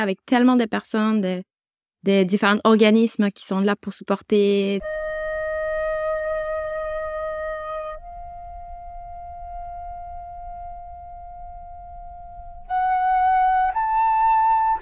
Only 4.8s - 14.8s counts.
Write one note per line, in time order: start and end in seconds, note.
4.80 7.95 D#5
7.95 12.66 F5
12.66 13.71 F#5
13.73 14.79 A5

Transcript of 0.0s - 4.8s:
avec tellement de personnes, de, des différents organismes qui sont là pour supporter,